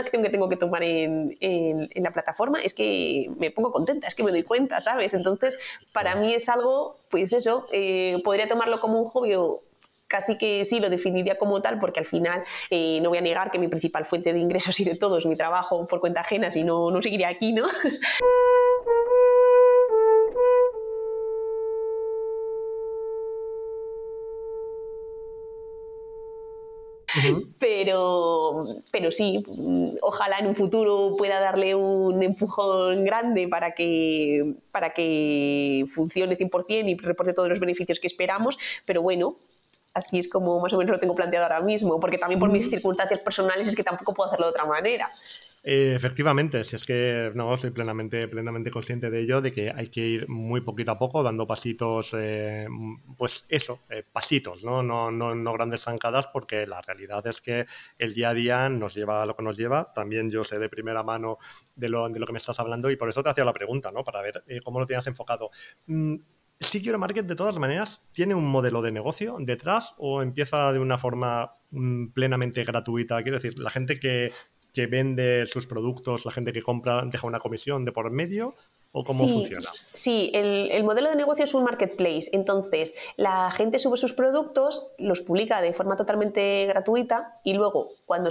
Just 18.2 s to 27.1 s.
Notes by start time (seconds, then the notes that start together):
18.20 B4
18.85 A#4
19.06 B4
19.89 A4
20.34 B4
20.73 A4